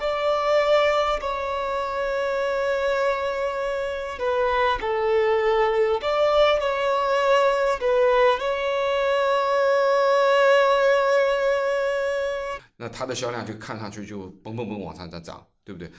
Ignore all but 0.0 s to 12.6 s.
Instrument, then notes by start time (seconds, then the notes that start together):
violin
0.00 D5
1.21 C#5
4.18 B4
4.81 A4
6.01 D5
6.60 C#5
7.80 B4
8.39 C#5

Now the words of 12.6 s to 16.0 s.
那它的销量就看上去就蹦蹦蹦往上在涨，对不对？